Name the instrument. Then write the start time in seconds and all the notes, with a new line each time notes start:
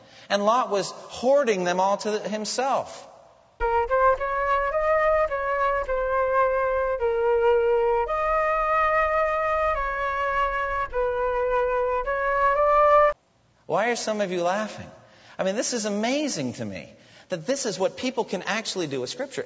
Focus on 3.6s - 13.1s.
flute
3.60 A#4
3.89 C5
4.18 C#5
4.71 D#5
5.29 C#5
5.87 C5
6.99 A#4
8.06 D#5
9.74 C#5
10.92 B4
12.04 C#5
12.55 D5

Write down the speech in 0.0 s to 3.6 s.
And Lot was hoarding them all to himself.